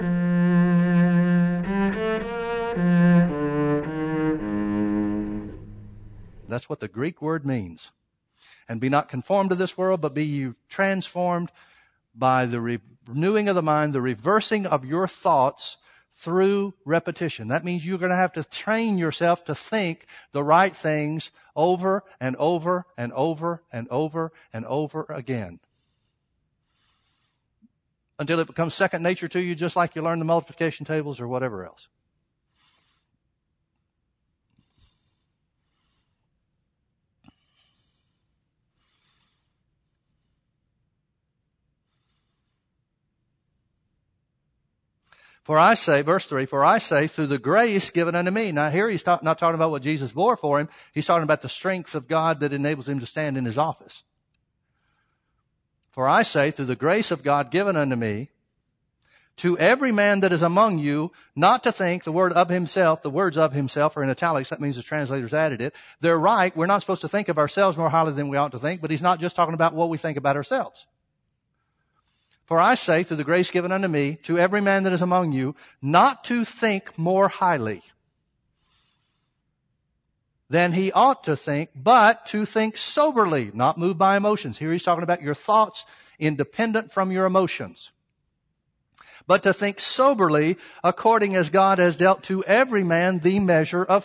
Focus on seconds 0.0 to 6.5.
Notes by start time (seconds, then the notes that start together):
0.00 F3
1.65 G3
1.94 A3
2.21 A#3
2.75 F3
3.28 D3
3.85 D#3
4.39 G#2